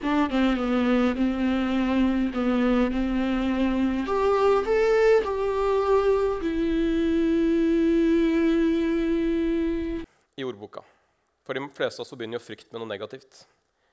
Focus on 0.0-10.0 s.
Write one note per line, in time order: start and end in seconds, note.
0.02 0.30 D4
0.30 0.56 C4
0.56 1.15 B3
1.15 2.32 C4
2.33 2.91 B3
2.91 4.06 C4
4.06 4.64 G4
4.65 5.23 A4
5.24 6.40 G4
6.41 10.04 E4